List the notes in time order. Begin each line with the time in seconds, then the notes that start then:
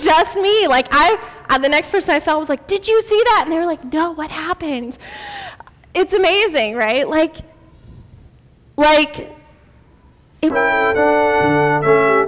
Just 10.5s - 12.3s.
10.50 C#4 E4 A#4 G5
10.70 A4
10.94 D4 F#5
11.40 D3
11.81 A3 C#4 E5
12.05 G4